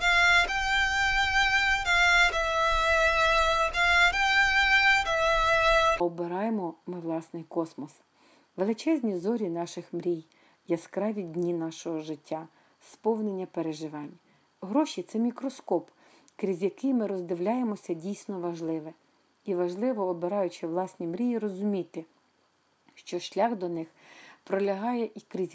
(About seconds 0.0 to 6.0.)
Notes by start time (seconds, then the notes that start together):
0.00 F5
0.48 G5
1.85 F5
2.32 E5
3.73 F5
4.12 G5
5.05 E5